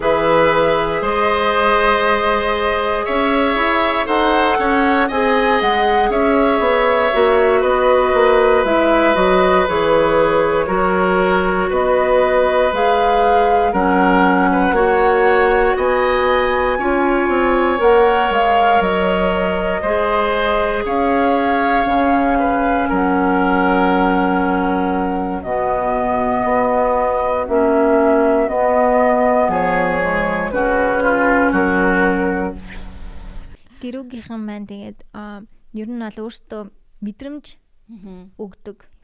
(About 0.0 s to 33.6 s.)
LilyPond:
<<
  \new Staff \with { instrumentName = "flute" } { \time 4/4 \tempo 4 = 59 e''4 dis''2 e''4 | fis''4 gis''8 fis''8 e''4. dis''8~ | dis''8 e''8 dis''8 cis''2 dis''8~ | dis''8 f''4 fis''2 gis''8~ |
gis''4. fis''8 f''8 dis''4.~ | dis''8 f''2 fis''4.~ | fis''4 dis''2 e''4 | dis''4 cis''4 b'4 ais'4 | }
  \new Staff \with { instrumentName = "oboe" } { \time 4/4 b'4 c''2 cis''4 | c''8 cis''8 dis''4 cis''4. b'8~ | b'2~ b'8 ais'4 b'8~ | b'4. ais'8. b'16 cis''4 dis''8~ |
dis''8 cis''2. c''8~ | c''8 cis''4. b'8 ais'4.~ | ais'4 fis'2.~ | fis'4 gis'4 fis'8 f'8 fis'4 | }
  \new Staff \with { instrumentName = "clarinet" } { \time 4/4 gis'1 | a'4 gis'2 fis'4~ | fis'8 e'8 fis'8 gis'4 fis'4.~ | fis'8 gis'4 cis'4 fis'4.~ |
fis'8 f'4 ais'2 gis'8~ | gis'4. cis'2~ cis'8~ | cis'4 b2 cis'4 | b4. gis8 cis'2 | }
  \new Staff \with { instrumentName = "bassoon" } { \time 4/4 e4 gis2 cis'8 e'8 | dis'8 cis'8 c'8 gis8 cis'8 b8 ais8 b8 | ais8 gis8 fis8 e4 fis4 b8~ | b8 gis4 fis4 ais4 b8~ |
b8 cis'8 c'8 ais8 gis8 fis4 gis8~ | gis8 cis'4 cis4 fis4.~ | fis4 b,4 b4 ais4 | b4 f4 cis4 fis4 | }
>>